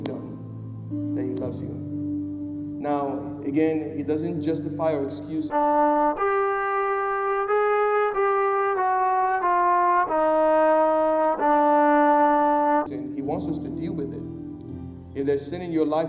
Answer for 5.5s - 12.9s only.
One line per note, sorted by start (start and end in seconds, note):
5.50 6.15 D4
6.17 7.47 G4
7.47 8.13 G#4
8.14 8.76 G4
8.76 9.41 F#4
9.41 10.07 F4
10.07 11.38 D#4
11.39 12.85 D4